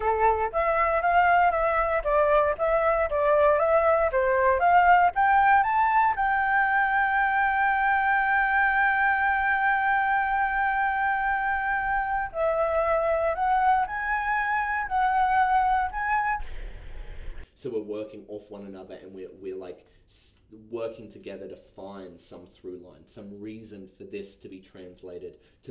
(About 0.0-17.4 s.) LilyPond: \new Staff \with { instrumentName = "flute" } { \time 4/4 \tempo 4 = 117 a'4 e''4 f''4 e''4 | d''4 e''4 d''4 e''4 | c''4 f''4 g''4 a''4 | g''1~ |
g''1~ | g''1 | e''2 fis''4 gis''4~ | gis''4 fis''2 gis''4 | }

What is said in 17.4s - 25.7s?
So we're working off one another, and we're we're like working together to find some through line, some reason for this to be translated to